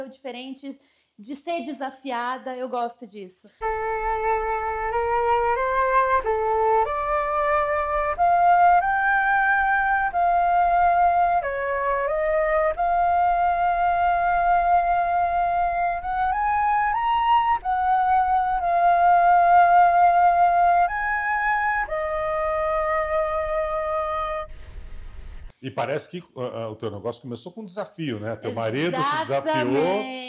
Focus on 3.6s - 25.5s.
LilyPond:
\new Staff \with { instrumentName = "flute" } { \time 4/4 \tempo 4 = 92 a'2 ais'4 c''4 | a'4 d''2 f''4 | g''2 f''2 | cis''4 dis''4 f''2~ |
f''2. fis''8 gis''8~ | gis''8 ais''4 fis''4. f''4~ | f''2~ f''8 gis''4. | dis''1 | }